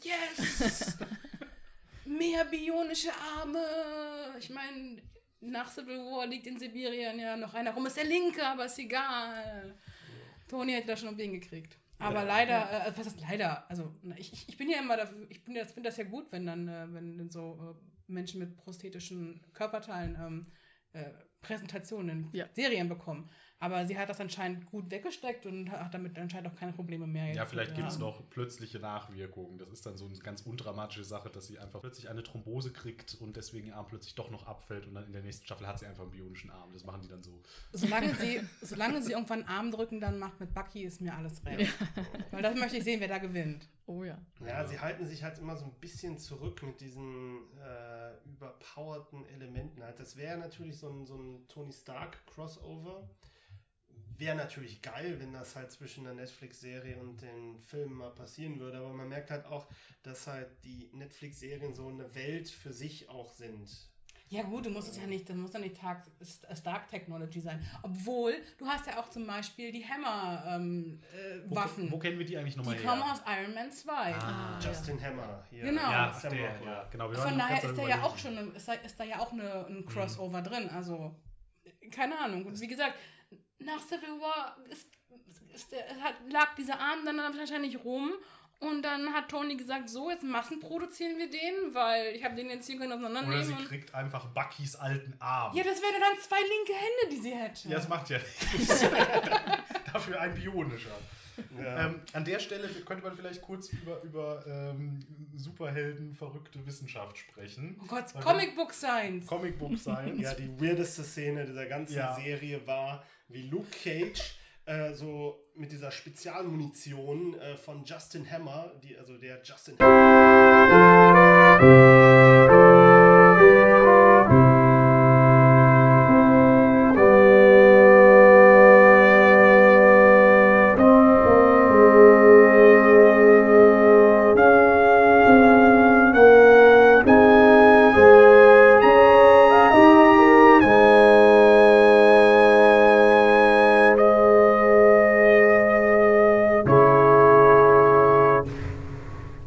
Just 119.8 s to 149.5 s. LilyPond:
<<
  \new Staff \with { instrumentName = "trumpet" } { \time 4/4 \tempo 4 = 67 c''4. d''8 e''4 d''4~ | d''4 c''2. | d''1~ | d''16 dis''2.~ dis''8.~ |
dis''16 f''2 fis''4 gis''8.~ | gis''4~ gis''16 ais''2 gis''8.~ | gis''2. dis''4~ | dis''2 cis''2 | }
  \new Staff \with { instrumentName = "horn" } { \time 4/4 g'4 a'8 b'8 c''2 | b'4 g'2.~ | g'1~ | g'4~ g'16 gis'2~ gis'8.~ |
gis'2~ gis'16 ais'4 gis'8.~ | gis'16 c''4 cis''8. f''16 dis''8 ais'8 c''8.~ | c''1~ | c''2 gis'2 | }
  \new Staff \with { instrumentName = "trombone" } { \time 4/4 e'4 f'4 g'4 a'4 | g'8 f'8 e'2. | b1~ | b16 c'2.~ c'8.~ |
c'16 cis'2. dis'8.~ | dis'16 gis'2 g'4 dis'8.~ | dis'2. gis'4~ | gis'2 e'2 | }
  \new Staff \with { instrumentName = "tuba" } { \time 4/4 c'4 f4 c4 f4 | g4 c2 c'4 | g1~ | g16 c'8 ais8 gis2~ gis8.~ |
gis16 cis'4 c'4 ais4 c'8.~ | c'16 gis4 cis'4 dis'4 gis8.~ | gis1~ | gis2 cis2 | }
>>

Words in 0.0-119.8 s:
yes! Mehr bionische Arme! Ich meine, nach Civil War liegt in Sibirien ja noch einer rum. Ist der linke, aber ist egal. Tony hätte das schon um den gekriegt. Aber Ja. leider, äh, was ist leider? Also, ich, ich- bin ja immer dafür, ich bin ja, finde das ja gut, wenn dann, äh, wenn so äh, Menschen mit prosthetischen Körperteilen ähm, äh, Präsentationen in Ja. Serien bekommen. Aber sie hat das anscheinend gut weggesteckt und hat damit anscheinend auch keine Probleme mehr. Ja, vielleicht gibt es noch plötzliche Nachwirkungen. Das ist dann so eine ganz undramatische Sache, dass sie einfach plötzlich eine Thrombose kriegt und deswegen ihr Arm plötzlich doch noch abfällt und dann in der nächsten Staffel hat sie einfach einen bionischen Arm. Das machen die dann so. Solange sie, solange sie irgendwann einen Arm drücken, dann macht mit Bucky ist mir alles recht. Weil das möchte ich sehen, wer da gewinnt. Oh ja. Ja, sie halten sich halt immer so ein bisschen zurück mit diesen äh, überpowerten Elementen. Halt. Das wäre natürlich so ein, so ein Tony Stark-Crossover, wäre natürlich geil, wenn das halt zwischen der Netflix-Serie und den Filmen mal passieren würde. Aber man merkt halt auch, dass halt die Netflix-Serien so eine Welt für sich auch sind. Ja gut, du musst es ja nicht, das muss ja nicht Tag, Stark Technology sein. Obwohl, du hast ja auch zum Beispiel die Hammer-Waffen. Ähm, wo, äh, Waffen. wo kennen wir die eigentlich nochmal die her? kommen aus Iron Man 2. Ah, Justin Hammer hier. Genau. ja, der, ja, genau. Von daher ist da ja auch schon eine, ist da, ist da ja auch eine, ein Crossover drin. Also, keine Ahnung. Und wie gesagt, nach Civil War ist, ist der, hat, lag dieser Arm dann wahrscheinlich rum. Und dann hat Tony gesagt, so, jetzt massenproduzieren wir den, weil ich habe den jetzt hier können Oder auseinandernehmen. sie und- kriegt einfach Buckys alten Arm. ja, das wäre dann zwei linke Hände, die sie hätte. Ja, das macht ja nichts. Dafür ein bionischer. Ja. Ähm, an der Stelle könnte man vielleicht kurz über, über ähm, Superhelden, verrückte Wissenschaft sprechen. oh Gott, Weil Comic Book Science. Comicbook Science. Ja, die weirdeste Szene dieser ganzen Ja. Serie war, wie Luke Cage äh, so mit dieser Spezialmunition äh, von Justin Hammer, die, also der Justin